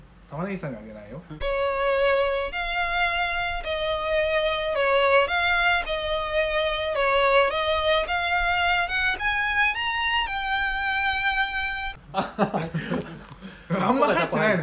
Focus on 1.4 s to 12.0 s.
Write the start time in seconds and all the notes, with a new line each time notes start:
1.41 C#5
2.52 F5
3.64 D#5
4.75 C#5
5.27 F5
5.86 D#5
6.95 C#5
7.50 D#5
8.07 F5
8.88 F#5
9.19 G#5
9.75 A#5
10.27 G5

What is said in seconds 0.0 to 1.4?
玉ねぎさんにあげないよ。